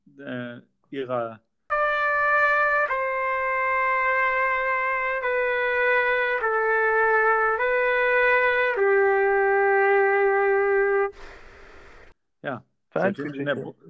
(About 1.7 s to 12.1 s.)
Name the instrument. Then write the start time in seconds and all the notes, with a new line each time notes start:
trumpet
1.70 D5
2.89 C5
5.22 B4
6.41 A4
7.58 B4
8.76 G4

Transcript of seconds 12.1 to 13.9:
ja, seitdem, der,